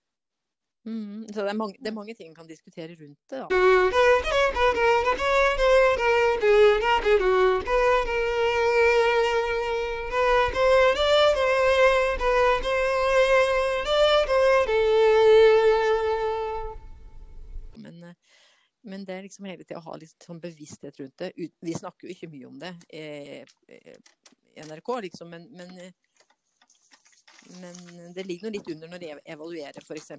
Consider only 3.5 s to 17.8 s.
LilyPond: \new Staff \with { instrumentName = "violin" } { \time 4/4 \tempo 4 = 145 fis'4 b'8. dis''16 cis''8 b'8 ais'8. b'16 | cis''4 c''4 ais'4 gis'4 | ais'8 gis'8 fis'4 b'4 ais'4~ | ais'1 |
b'4 c''4 d''4 c''4~ | c''4 b'4 c''2~ | c''4 d''4 c''4 a'4~ | a'1 | }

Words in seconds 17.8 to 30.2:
men, eh, men det er liksom hele tida å ha litt sånn bevissthet rundt det. Vi snakker jo ikke mye om det i, NRK, liksom, men, men, men det ligger noe litt under når de evaluerer f.eks.